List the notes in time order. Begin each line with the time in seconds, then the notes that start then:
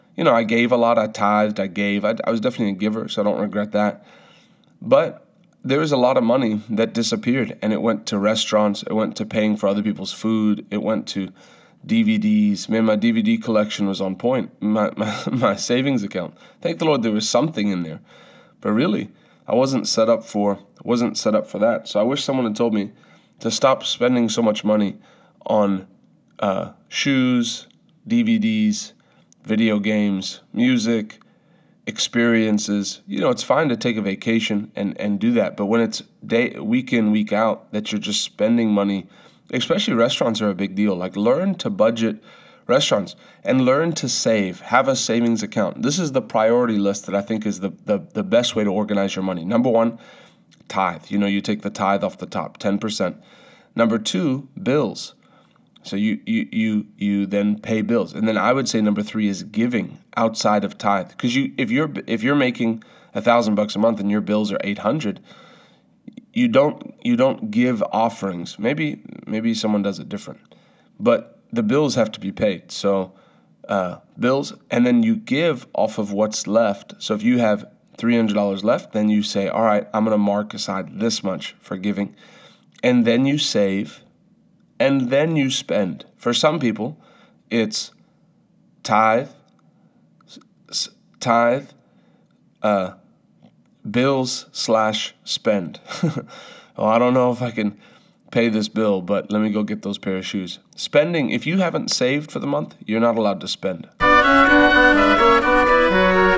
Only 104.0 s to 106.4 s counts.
104.00 B3 D4 F#4 D5
104.22 C#4 E5
104.47 B3 D4 F#5
104.70 B3 D4
104.92 G#3 B4 E5
105.17 A#3 C#4 C#5
105.41 B3 D4 F#4 D5
105.66 E4 B4
105.89 F#3 F#4 C#5
106.14 A#4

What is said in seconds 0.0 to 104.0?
You know, I gave a lot. I tithed. I gave. I, I was definitely a giver, so I don't regret that. But there was a lot of money that disappeared, and it went to restaurants. It went to paying for other people's food. It went to DVDs. Man, my DVD collection was on point. My, my, my savings account. Thank the Lord there was something in there. But really, I wasn't set up for wasn't set up for that. So I wish someone had told me to stop spending so much money on uh, shoes, DVDs, video games, music, experiences. You know, it's fine to take a vacation and, and do that, but when it's day week in, week out, that you're just spending money, especially restaurants are a big deal. Like learn to budget restaurants and learn to save. Have a savings account. This is the priority list that I think is the, the, the best way to organize your money. Number one, tithe. You know, you take the tithe off the top, 10%. Number two, bills. So you you you you then pay bills, and then I would say number three is giving outside of tithe, because you if you're if you're making a thousand bucks a month and your bills are eight hundred, you don't you don't give offerings. Maybe maybe someone does it different, but the bills have to be paid. So uh, bills, and then you give off of what's left. So if you have three hundred dollars left, then you say, all right, I'm going to mark aside this much for giving, and then you save and then you spend. For some people, it's tithe, tithe, uh, bills slash spend. oh, I don't know if I can pay this bill, but let me go get those pair of shoes. Spending, if you haven't saved for the month, you're not allowed to spend.